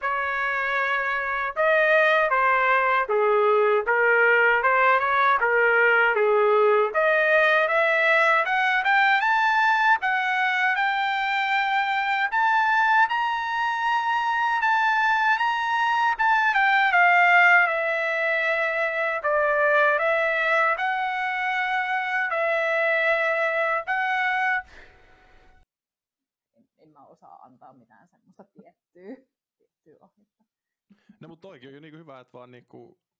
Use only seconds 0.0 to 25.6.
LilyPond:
\new Staff \with { instrumentName = "trumpet" } { \time 4/4 \tempo 4 = 78 cis''2 dis''4 c''4 | gis'4 ais'4 c''8 cis''8 ais'4 | gis'4 dis''4 e''4 fis''8 g''8 | a''4 fis''4 g''2 |
a''4 ais''2 a''4 | ais''4 a''8 g''8 f''4 e''4~ | e''4 d''4 e''4 fis''4~ | fis''4 e''2 fis''4 | }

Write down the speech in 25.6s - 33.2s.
en, en mä osaa antaa mitään semmoista tiettyä, tiettyä ohjetta. No mutta toikin on jo niin hyvä, että vaan niinku